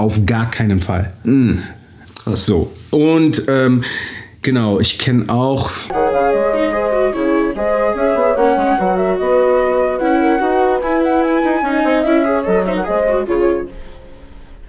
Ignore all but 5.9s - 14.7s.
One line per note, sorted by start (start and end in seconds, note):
5.90 6.13 D#3
5.90 6.53 G#4
5.90 6.72 C#5
5.90 6.10 F#5
6.12 6.33 C#3
6.12 6.31 F5
6.31 7.14 G#3
6.31 7.13 D#5
6.53 6.72 D#4
6.72 6.92 G#4
6.72 7.13 C5
6.92 7.12 F#4
7.13 7.54 C#3
7.13 7.54 E4
7.13 7.55 G#4
7.13 7.54 C#5
7.54 7.94 G#3
7.54 8.37 G#4
7.54 7.94 C5
7.54 7.95 D#5
7.94 8.14 C#4
7.94 8.76 C#5
7.94 8.35 E5
8.14 8.35 B3
8.35 8.56 A#3
8.35 8.78 C#4
8.35 8.96 F#5
8.56 8.76 G#3
8.77 9.20 F#3
8.77 10.00 F#4
8.77 8.97 B4
8.96 9.17 A#4
8.96 9.16 E5
9.17 10.00 B3
9.17 10.20 B4
9.17 9.98 D#5
9.98 10.40 C#4
9.98 10.39 E4
9.98 10.79 F#5
10.20 10.40 A#4
10.39 10.81 D#4
10.39 10.79 F#4
10.39 11.62 B4
10.81 11.43 E4
10.81 11.64 E4
10.81 11.01 G#5
11.03 11.22 F#5
11.22 12.01 G#5
11.44 11.62 D#4
11.62 11.82 C#4
11.62 12.05 D#4
11.62 12.24 D#5
11.84 12.04 C4
12.01 12.45 C#4
12.01 12.25 E4
12.01 12.42 E5
12.24 12.44 G#4
12.24 12.65 C#5
12.44 12.87 F#3
12.44 12.64 A4
12.44 12.64 D#5
12.64 12.83 D#4
12.64 12.76 C5
12.64 12.75 E5
12.75 12.86 A#4
12.75 12.85 F#5
12.83 13.27 G#3
12.83 13.04 G#4
12.83 13.26 C5
12.83 13.26 D#5
13.09 13.26 F#4
13.26 13.68 C#3
13.26 13.67 F4
13.26 13.67 G#4
13.26 13.69 C#5